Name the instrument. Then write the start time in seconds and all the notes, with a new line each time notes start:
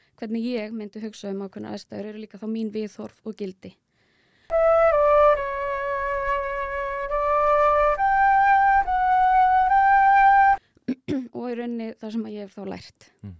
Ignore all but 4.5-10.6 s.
flute
4.50 E5
4.91 D5
5.35 C#5
7.09 D5
7.97 G5
8.84 F#5
9.69 G5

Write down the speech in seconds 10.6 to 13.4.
og í rauninni það sem ég hef þá lært, Mm.